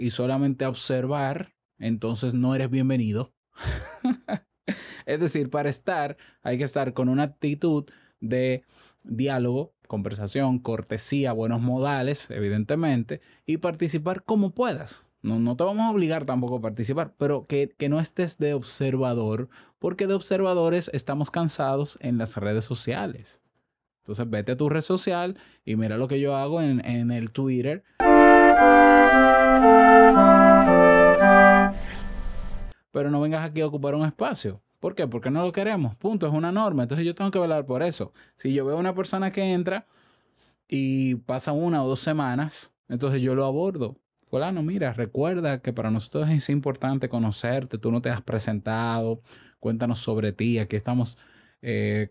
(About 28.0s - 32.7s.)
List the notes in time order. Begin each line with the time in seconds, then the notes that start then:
28.00 D4 F4 A4 F5
28.55 B3 D4 G4
29.06 C4 E5
29.60 A3 A4 F5
30.12 G3 E4 E5
30.65 F3 A4 D5
31.17 G3 B3 G4